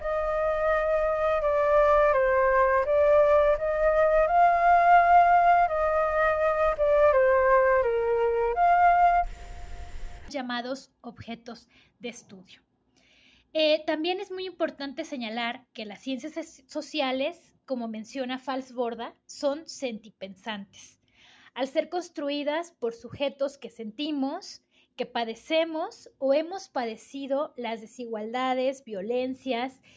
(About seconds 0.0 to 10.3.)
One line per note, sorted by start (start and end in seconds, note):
0.00 1.42 D#5
1.42 2.13 D5
2.13 2.84 C5
2.85 3.56 D5
3.57 4.27 D#5
4.27 5.68 F5
5.68 6.75 D#5
6.77 7.13 D5
7.13 7.82 C5
7.82 8.54 A#4
8.54 9.26 F5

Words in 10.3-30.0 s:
llamados objetos de estudio. Eh, también es muy importante señalar que las ciencias sociales, como menciona Falsborda, son sentipensantes al ser construidas por sujetos que sentimos, que padecemos o hemos padecido las desigualdades, violencias